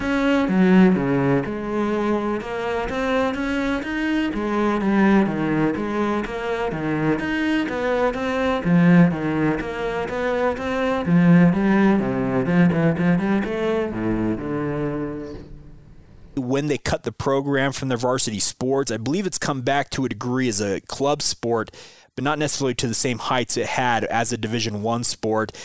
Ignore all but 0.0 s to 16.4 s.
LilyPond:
\new Staff \with { instrumentName = "cello" } { \time 4/4 \tempo 4 = 125 cis'4 fis4 cis4 gis4~ | gis4 ais4 c'4 cis'4 | dis'4 gis4 g4 dis4 | gis4 ais4 dis4 dis'4 |
b4 c'4 f4 dis4 | ais4 b4 c'4 f4 | g4 c4 f8 e8 f8 g8 | a4 a,4 d2 | }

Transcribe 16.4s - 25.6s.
when they cut the program from their varsity sports. I believe it's come back to a degree as a club sport, but not necessarily to the same heights it had as a Division One sport.